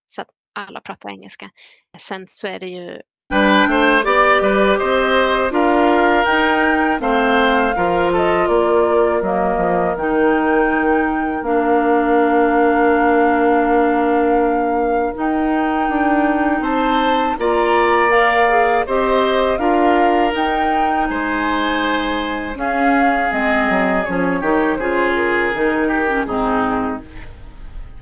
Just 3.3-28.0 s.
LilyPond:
<<
  \new Staff \with { instrumentName = "flute" } { \time 4/4 \tempo 4 = 81 g''4 d''4 dis''4 f''4 | g''4 f''4. dis''8 d''4 | dis''4 g''2 f''4~ | f''1 |
g''2 a''4 ais''4 | f''4 dis''4 f''4 g''4 | gis''2 f''4 dis''4 | cis''4 c''8 ais'4. gis'4 | }
  \new Staff \with { instrumentName = "oboe" } { \time 4/4 b'8 c''8 d''8 b'8 c''4 ais'4~ | ais'4 c''4 ais'8 a'8 ais'4~ | ais'1~ | ais'1~ |
ais'2 c''4 d''4~ | d''4 c''4 ais'2 | c''2 gis'2~ | gis'8 g'8 gis'4. g'8 dis'4 | }
  \new Staff \with { instrumentName = "clarinet" } { \time 4/4 d'4 g'2 f'4 | dis'4 c'4 f'2 | ais4 dis'2 d'4~ | d'1 |
dis'2. f'4 | ais'8 gis'8 g'4 f'4 dis'4~ | dis'2 cis'4 c'4 | cis'8 dis'8 f'4 dis'8. cis'16 c'4 | }
  \new Staff \with { instrumentName = "bassoon" } { \time 4/4 g8 a8 b8 g8 c'4 d'4 | dis'4 a4 f4 ais4 | fis8 f8 dis2 ais4~ | ais1 |
dis'4 d'4 c'4 ais4~ | ais4 c'4 d'4 dis'4 | gis2 cis'4 gis8 fis8 | f8 dis8 cis4 dis4 gis,4 | }
>>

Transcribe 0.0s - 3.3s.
Så att alla pratar engelska. Sen så är det ju,